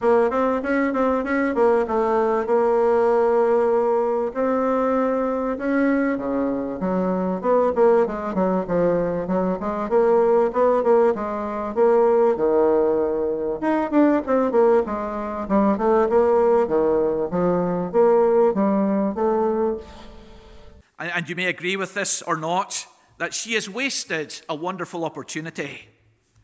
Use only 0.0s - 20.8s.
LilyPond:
\new Staff \with { instrumentName = "bassoon" } { \time 4/4 \tempo 4 = 97 ais8 c'8 cis'8 c'8 cis'8 ais8 a4 | ais2. c'4~ | c'4 cis'4 cis4 fis4 | b8 ais8 gis8 fis8 f4 fis8 gis8 |
ais4 b8 ais8 gis4 ais4 | dis2 dis'8 d'8 c'8 ais8 | gis4 g8 a8 ais4 dis4 | f4 ais4 g4 a4 | }